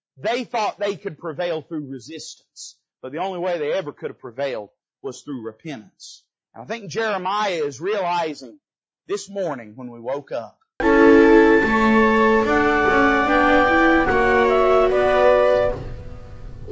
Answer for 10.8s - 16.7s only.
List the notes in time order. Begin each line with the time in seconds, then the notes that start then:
10.80 C#4 E4 A4 A5
11.63 A3 A4 C#5
12.45 D4 D5 F#5
12.89 C#4
13.25 B3 D4 G5
13.68 E4
14.05 A#3 F#4 C#5 F#5
14.48 E5
14.89 B3 B4 D5